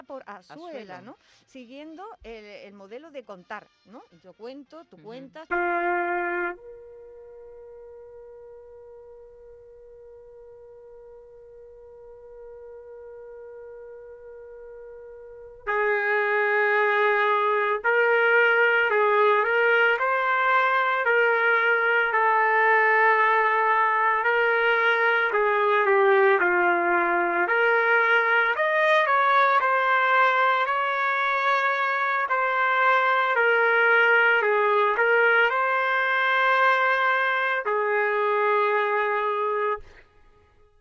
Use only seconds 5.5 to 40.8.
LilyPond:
\new Staff \with { instrumentName = "trumpet" } { \time 4/4 \tempo 4 = 56 f'4 ais'2.~ | ais'1~ | ais'4. gis'2 ais'8~ | ais'8 gis'8 ais'8 c''4 ais'4 a'8~ |
a'4. ais'4 gis'8 g'8 f'8~ | f'8 ais'4 dis''8 cis''8 c''4 cis''8~ | cis''4 c''4 ais'4 gis'8 ais'8 | c''2 gis'2 | }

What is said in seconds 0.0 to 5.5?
por azuela, Asuelo. ¿no? Siguiendo el, el modelo de contar, ¿no? Yo cuento, tú cuentas,